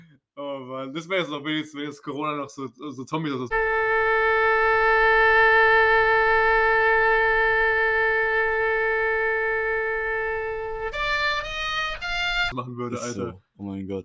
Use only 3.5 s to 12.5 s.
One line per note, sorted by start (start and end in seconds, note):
3.50 10.92 A4
10.92 11.43 D5
11.43 11.96 D#5
12.01 12.52 F5